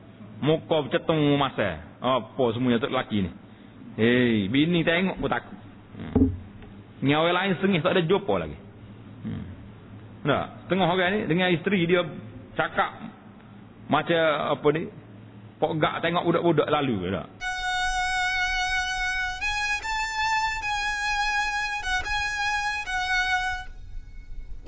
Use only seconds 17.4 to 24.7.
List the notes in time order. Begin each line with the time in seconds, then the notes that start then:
17.40 F#5
19.40 G#5
19.83 A5
20.61 G#5
21.82 F#5
22.04 G#5
22.86 F#5